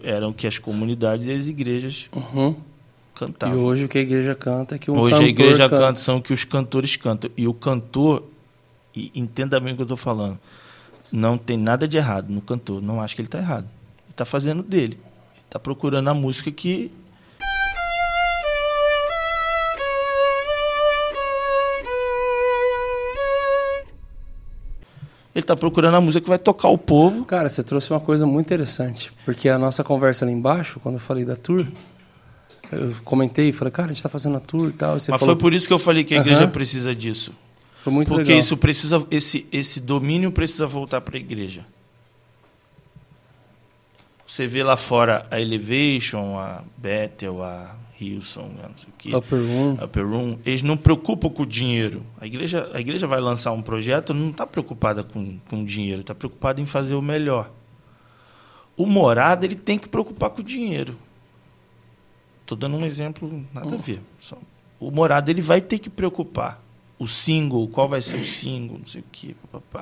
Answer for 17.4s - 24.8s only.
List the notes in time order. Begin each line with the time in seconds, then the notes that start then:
17.40 G5
17.75 F5
18.43 D5
19.09 E5
19.77 C#5
20.44 D5
21.14 C#5
21.84 B4
23.15 C#5